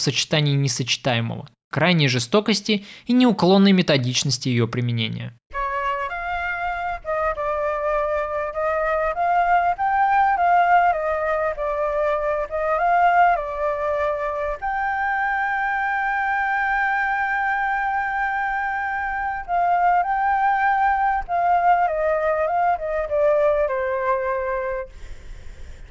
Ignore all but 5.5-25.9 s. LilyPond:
\new Staff \with { instrumentName = "flute" } { \time 4/4 \tempo 4 = 99 cis''4 f''4. dis''8 d''4~ | d''4 dis''4 f''4 g''4 | f''4 dis''4 d''4. dis''8 | f''4 d''2 g''4~ |
g''1~ | g''2. f''4 | g''2 f''4 dis''4 | f''8 dis''8 d''4 c''2 | }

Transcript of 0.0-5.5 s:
сочетании несочетаемого, крайней жестокости и неуклонной методичности ее применения.